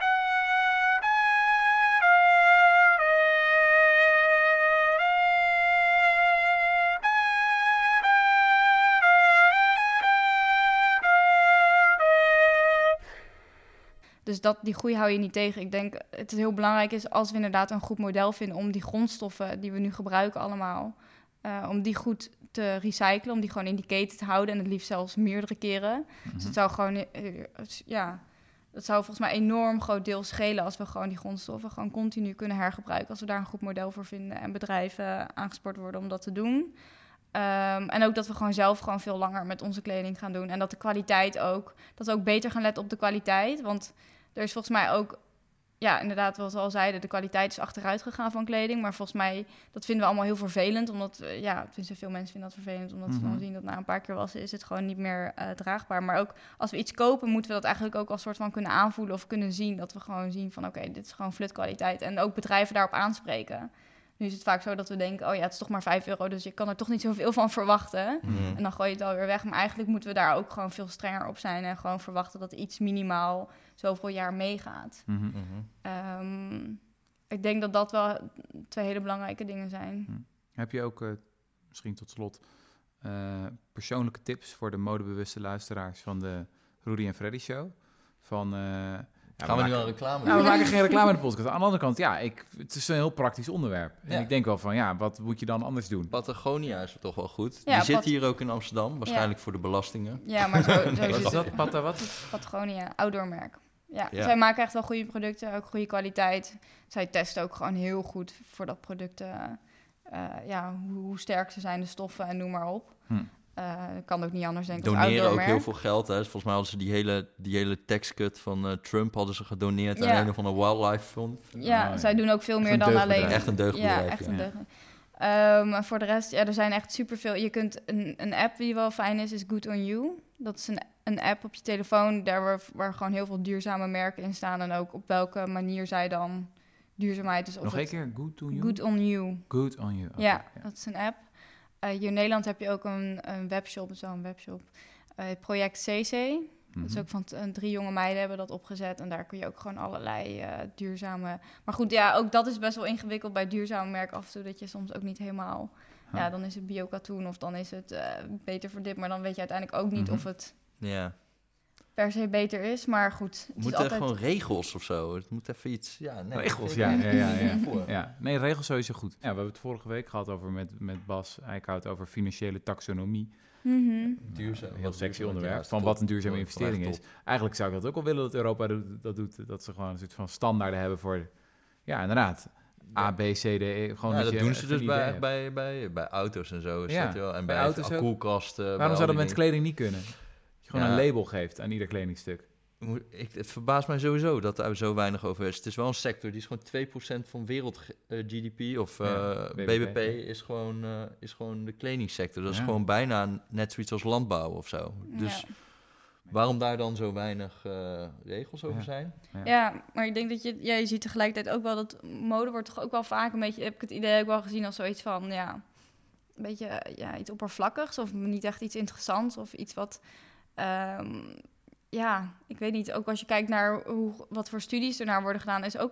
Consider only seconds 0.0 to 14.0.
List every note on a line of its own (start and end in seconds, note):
0.00 1.00 F#5
1.01 2.01 G#5
2.01 2.98 F5
2.98 4.98 D#5
4.98 6.98 F5
7.02 8.02 G#5
8.03 9.01 G5
9.01 9.51 F5
9.51 9.76 G5
9.76 10.01 G#5
10.01 11.01 G5
11.02 11.99 F5
11.99 12.99 D#5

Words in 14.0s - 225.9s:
Dus dat, die groei hou je niet tegen. Ik denk het heel belangrijk is als we inderdaad een goed model vinden om die grondstoffen die we nu gebruiken allemaal, eh, om die goed te recyclen, om die gewoon in die keten te houden en het liefst zelfs meerdere keren. Dus Mhm. het zou gewoon, eh, ja, dat zou volgens mij enorm groot deel schelen als we gewoon die grondstoffen gewoon continu kunnen hergebruiken. Als we daar een goed model voor vinden en bedrijven aangespoord worden om dat te doen. Ehm, en ook dat we gewoon zelf gewoon veel langer met onze kleding gaan doen. En dat de kwaliteit ook, dat we ook beter gaan letten op de kwaliteit. Want er is volgens mij ook, ja, inderdaad, wat we al zeiden, de kwaliteit is achteruit gegaan van kleding. Maar volgens mij, dat vinden we allemaal heel vervelend. Omdat, we- ja, tenminste, veel mensen vinden dat vervelend. Omdat ze Mhm. dan zien dat na een paar keer wassen is het gewoon niet meer eh, draagbaar. Maar ook als we iets kopen, moeten we dat eigenlijk ook als soort van kunnen aanvoelen of kunnen zien. Dat we gewoon zien van, oké, dit is gewoon flutkwaliteit. En ook bedrijven daarop aanspreken. Nu is het vaak zo dat we denken, oh ja, het is toch maar 5 euro, dus je kan er toch niet zoveel van verwachten. Mhm. En dan gooi je het alweer weg. Maar eigenlijk moeten we daar ook gewoon veel strenger op zijn en gewoon verwachten dat iets minimaal zoveel jaar meegaat. Mhm. Mhm. Ehm, ik denk dat dat wel twee hele belangrijke dingen zijn. Heb je ook, eh, misschien tot slot, eh, persoonlijke tips voor de modebewuste luisteraars van de Rudy en Freddy Show? Van, eh, Gaan we nu maken- al reclame Nou, we doen? maken geen reclame in de podcast. Aan de andere kant, ja, ik, het is een heel praktisch onderwerp. En Ja. ik denk wel van, ja, wat moet je dan anders doen? Patagonia is toch wel goed. Ja, Die zit Pat- hier ook in Amsterdam, waarschijnlijk voor de belastingen. Ja, maar zo, is het. dat? Pata, wat? is- Patagonia, outdoormerk. Ja, Ja. zij maken echt wel goede producten, ook goede kwaliteit. Zij testen ook gewoon heel goed voordat producten, eh, ja, hoe, hoe sterk ze zijn, de stoffen en noem maar op. Hm. Eh, kan ook niet anders denk ik Doneren ook heel veel geld. Hè. Volgens mij hadden ze die hele, die hele taxcut van eh, Trump hadden ze gedoneerd Ja. aan een of andere wildlife fund. Ja, Oh, zij ja. doen ook veel Echt meer een dan alleen... Echt een deugdbedrijf, Ja, echt ja. een. Ehm, maar voor de rest, ja, er zijn echt superveel. Je kunt een, een app die wel fijn is, is Good On You. Dat is een, een app op je telefoon daar waar, waar gewoon heel veel duurzame merken in staan. En ook op welke manier zij dan duurzaamheid... Dus of Nog het- keer, good to you? Good On You. Good on you. Ja, dat is een app. Eh, hier in Nederland heb je ook een, een webshop, zo'n webshop. Eh, project CC. Dat is Mhm. ook van een- drie jonge meiden hebben dat opgezet. En daar kun je ook gewoon allerlei eh, duurzame... Maar goed, ja, ook dat is best wel ingewikkeld bij duurzame merken. Af en toe dat je soms ook niet helemaal... Ja. Ja, dan is het bio-katoen of dan is het eh, beter voor dit. Maar dan weet je uiteindelijk ook niet Mhm. of het Ja. Per se beter is. Maar goed, het Moet is er altijd... gewoon regels of zo? Het moet even iets... Ja, nee, Regels, ja, ja, ja, ja. Ja. Nee, regels sowieso goed. Ja, we hebben het vorige week gehad over met, met Bas Eickhout over financiële taxonomie. Mhm. Duurzaam. Een heel sexy onderwerp. ja, van top. wat een duurzame Top, investering is. Eigenlijk zou ik dat ook wel willen dat Europa doet- dat doet. Dat ze gewoon een soort van standaarden hebben voor... Ja, inderdaad. A, B, C, D, E. Gewoon Ja, dat, doen ze dus bij, bij, bij, bij auto's en zo. Is Ja, dat wel. En bij bij, auto's koelkasten. Waarom zou dat met kleding niet kunnen? Je gewoon Ja. een label geeft aan ieder kledingstuk. Moet- Ik, het verbaast mij sowieso dat daar zo weinig over is. Het is wel een sector die is gewoon 2% van wereld eh, GDP of eh, Ja, BBP. BBP is gewoon, eh, is gewoon de kledingssector. Dat is gewoon bijna net zoiets als landbouw of zo. Dus Ja. waarom daar dan zo weinig eh, regels over Ja. zijn? Ja, maar ik denk dat je, ja, je ziet tegelijkertijd ook wel dat mode wordt toch ook wel vaak een beetje, heb ik het idee ook wel gezien als zoiets van, ja, een beetje eh, ja, iets oppervlakkigs of niet echt iets interessants of iets wat, ehm, ja, ik weet niet. Ook als je kijkt naar hoe, wat voor studies er naar worden gedaan, is ook